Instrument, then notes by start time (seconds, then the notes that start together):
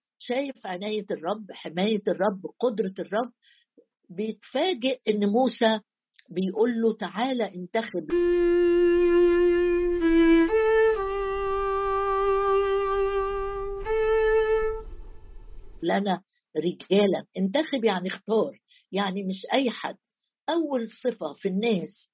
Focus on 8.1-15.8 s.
viola
8.10 F4
10.01 E4
10.48 A4
10.95 G4
13.85 A4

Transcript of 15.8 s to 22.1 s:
لنا رجالا. انتخب يعني اختار يعني مش أي حد. أول صفة في الناس